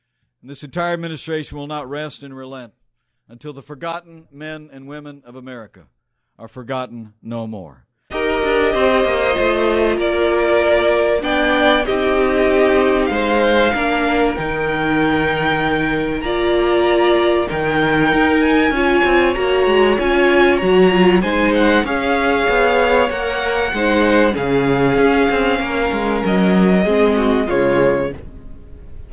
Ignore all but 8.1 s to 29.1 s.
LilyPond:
<<
  \new Staff \with { instrumentName = "violin" } { \time 4/4 \tempo 4 = 96 dis''2. d''4~ | d''4 g''4 dis''2 | f''2 g''2~ | g''4 ais''2 g''4~ |
g''8 gis''4. ais''4 gis''4 | ais''4 gis''8 fis''8 f''2 | fis''2 f''2~ | f''4 dis''2 cis''4 | }
  \new Staff \with { instrumentName = "violin" } { \time 4/4 ais'4 c''2 ais'4~ | ais'4 d''4 g'2 | c''4 ais'2.~ | ais'4 d''2 ais'4~ |
ais'4 cis''2.~ | cis''4 c''4 cis''2~ | cis''4 c''4 gis'2 | ais'2 gis'8 fis'8 f'4 | }
  \new Staff \with { instrumentName = "viola" } { \time 4/4 g'2 f'2~ | f'4 d'4 dis'2~ | dis'4 d'4 dis'2~ | dis'4 f'2 dis'4~ |
dis'4 f'4 fis'4 f'4 | fis'8 f'8 dis'4 gis'2 | ais'4 dis'4 cis'2~ | cis'2 c'4 gis4 | }
  \new Staff \with { instrumentName = "cello" } { \time 4/4 dis'8 d'8 c'8 ais8 a4 ais4~ | ais4 b4 c'2 | gis4 ais4 dis2~ | dis4 ais2 dis4 |
dis'4 cis'8 c'8 ais8 gis8 cis'4 | fis4 gis4 cis'4 b4 | ais4 gis4 cis4 cis'8 c'8 | ais8 gis8 fis4 gis4 cis4 | }
>>